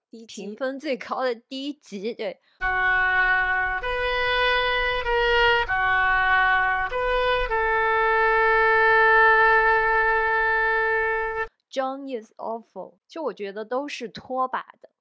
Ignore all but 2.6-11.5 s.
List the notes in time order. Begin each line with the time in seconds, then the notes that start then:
2.60 F#4
3.82 B4
5.04 A#4
5.67 F#4
6.91 B4
7.49 A4